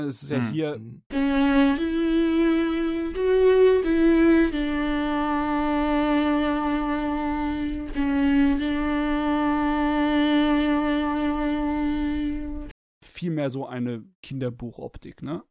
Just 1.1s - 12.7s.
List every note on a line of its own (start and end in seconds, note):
1.12 1.78 C#4
1.78 3.14 E4
3.15 3.83 F#4
3.84 4.52 E4
4.52 7.93 D4
7.95 8.59 C#4
8.59 12.68 D4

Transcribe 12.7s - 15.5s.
viel mehr so eine Kinderbuchoptik, ne?